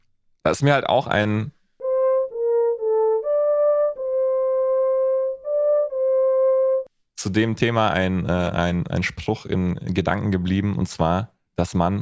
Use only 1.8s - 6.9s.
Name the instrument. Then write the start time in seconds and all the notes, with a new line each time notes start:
horn
1.80 C5
2.30 A#4
2.78 A4
3.23 D5
3.96 C5
5.43 D5
5.89 C5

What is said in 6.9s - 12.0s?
zu dem Thema ein, äh, ein, ein Spruch in Gedanken geblieben, und zwar, dass man,